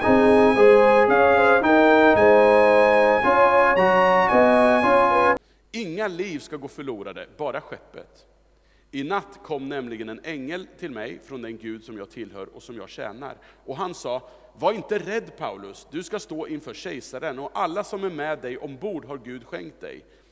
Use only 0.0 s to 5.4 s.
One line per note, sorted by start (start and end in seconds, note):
0.00 0.55 D#4
0.00 0.55 G#4
0.00 1.07 G#5
0.06 0.55 C4
0.55 1.07 G#3
0.55 1.61 G#4
0.55 1.08 C5
1.07 1.60 C#4
1.07 1.37 C#5
1.07 1.62 F5
1.37 1.64 C5
1.60 2.14 D#4
1.60 3.22 D#4
1.60 2.18 A#4
1.60 2.16 G5
2.15 3.22 G#3
2.15 3.23 C5
2.15 3.76 G#5
3.23 3.75 C#4
3.23 3.76 F4
3.23 4.29 C#5
3.75 4.29 F#3
3.75 4.82 F#4
3.75 4.28 A#5
4.28 4.83 B3
4.28 4.82 D#5
4.28 5.35 G#5
4.82 5.37 C#4
4.82 5.36 F4
4.82 5.09 C#5
5.10 5.37 B4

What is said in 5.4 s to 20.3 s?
Inga liv ska gå förlorade, bara skeppet. I natt kom nämligen en ängel till mig från den Gud som jag tillhör och som jag tjänar. Och han sa, var inte rädd Paulus, du ska stå inför kejsaren och alla som är med dig ombord har Gud skänkt dig.